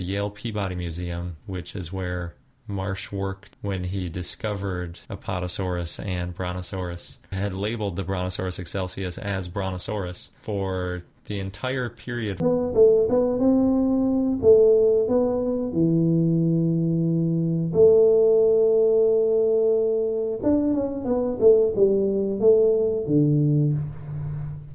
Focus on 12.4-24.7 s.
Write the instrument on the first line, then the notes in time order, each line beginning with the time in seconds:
tuba
12.40 B3
12.74 A3
13.09 B3
13.39 C4
14.42 A3
15.08 B3
15.72 E3
17.73 A3
20.43 D4
20.73 C#4
21.05 B3
21.40 A3
21.75 G3
22.40 A3
23.06 D3